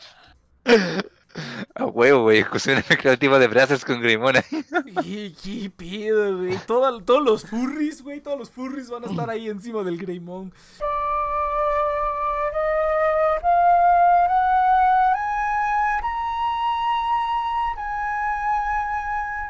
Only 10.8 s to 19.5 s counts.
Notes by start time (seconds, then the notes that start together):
10.80 D5
12.52 D#5
13.42 F5
14.27 F#5
15.14 G#5
16.01 A#5
17.76 G#5